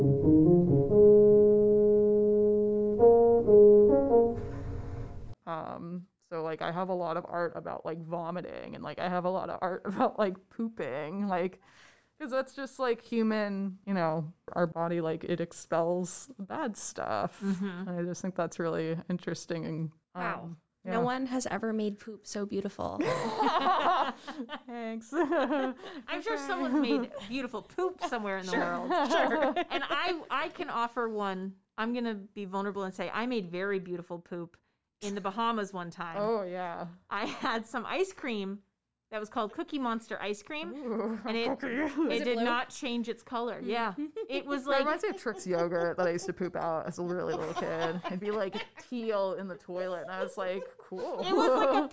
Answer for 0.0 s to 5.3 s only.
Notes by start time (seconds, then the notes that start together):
0.00 C#3
0.23 D#3
0.44 F3
0.69 C#3
0.89 G#3
2.99 A#3
3.46 G#3
3.88 C#4
4.09 A#3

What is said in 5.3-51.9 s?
Um, so like I have a lot of art about like vomiting and like I have a lot of art about like pooping, like because that's just like human, you know, our body like it expels bad stuff. And I just think that's really interesting and Wow. Um, No one has ever made poop so beautiful. thanks. I'm sure someone's made beautiful poop somewhere in the world. Sure. And I I can offer one. I'm gonna be vulnerable and say I made very beautiful poop in the Bahamas one time. oh yeah. I had some ice cream that was called Cookie Monster ice cream, and it it, did blue? not change its color. Mm-hmm. Yeah, it was That like reminds me of Trix yogurt that I used to poop out as a really little kid. It'd be like teal in the toilet, and I was like, cool. It was like